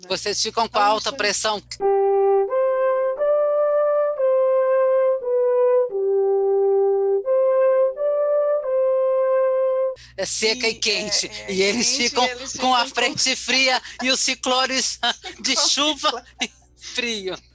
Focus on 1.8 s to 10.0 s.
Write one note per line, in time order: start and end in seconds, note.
1.80 2.48 G4
2.48 3.16 C5
3.17 4.17 D5
4.17 5.19 C5
5.21 5.89 B4
5.90 7.24 G4
7.24 7.92 C5
7.96 8.63 D5
8.63 9.96 C5